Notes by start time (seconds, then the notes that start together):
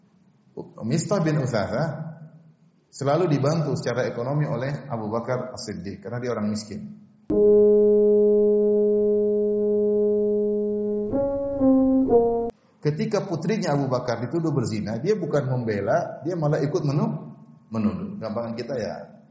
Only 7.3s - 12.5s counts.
7.30 G#3
11.11 C#4
11.58 C4
12.08 A#3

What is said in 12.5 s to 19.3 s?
Ketika putrinya Abu Bakar dituduh berzina, dia bukan membela, dia malah ikut menu menuduh. Gampangan kita ya